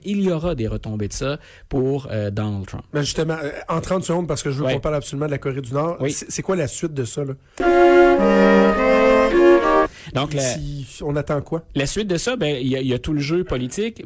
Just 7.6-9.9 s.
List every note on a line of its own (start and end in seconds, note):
7.60 8.17 C#4
7.60 8.74 C#4
7.60 8.19 F4
7.60 8.17 F5
8.17 8.74 G3
8.17 8.77 A#4
8.17 9.30 D#5
8.74 9.30 A3
8.74 9.30 C4
8.74 9.31 C5
9.31 9.86 A#3
9.31 9.59 C#4
9.31 9.59 F4
9.31 9.86 C#5
9.59 9.86 D#4
9.59 9.86 G4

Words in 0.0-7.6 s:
il y aura des retombées de ça pour euh, Donald Trump. Ben justement, euh, en 30 secondes, parce que je veux qu'on parle absolument de la Corée du Nord, c'est quoi la suite de ça? Là?